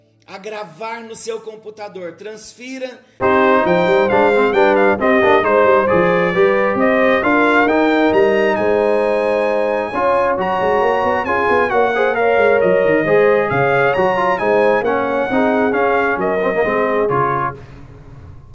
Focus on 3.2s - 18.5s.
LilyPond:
<<
  \new Staff \with { instrumentName = "trumpet" } { \time 4/4 \tempo 4 = 134 c''4 g''4 f''4 g''8 f''8 | dis''4 c''4 d''2 | dis''4 f''4 g''4 ais''4 | gis''1 |
ais''2 gis''4 fis''4 | f''4 dis''2 f''4 | ais''4 gis''4 fis''2 | f''4 dis''2 cis''4 | }
  \new Staff \with { instrumentName = "horn" } { \time 4/4 g'4 c''2 b'4 | g'4 c''2 b'4 | c''4 ais'2. | c''2. cis''4~ |
cis''2 gis'4 cis''8 c''8 | cis''2 c''4 cis''4~ | cis''4 c''4 cis''4 gis'4~ | gis'4 ais'4 gis'2 | }
  \new Staff \with { instrumentName = "trombone" } { \time 4/4 dis'2 d'8 c'8 d'4 | c'8 d'8 dis'4 gis'4 g'4~ | g'4 f'4 dis'2~ | dis'2. f'4 |
fis'2 f'4 fis'8 gis'8 | ais'2 gis'2 | fis'8 f'8 dis'4 cis'4 dis'4 | cis'4. c'16 ais16 c'4 f'4 | }
  \new Staff \with { instrumentName = "tuba" } { \time 4/4 c'4 f8 g8 gis4 g4 | c'8 ais8 gis8 g8 f4 g4 | c'4 d'4 dis'4 g4 | gis2. cis'4 |
fis8 gis8 ais8 b8 cis'8 b8 ais4~ | ais8 gis8 fis8 dis8 gis4 cis4 | fis4 gis4 ais4 c'4 | cis'4 fis4 gis4 cis4 | }
>>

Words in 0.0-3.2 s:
a gravar no seu computador. Transfira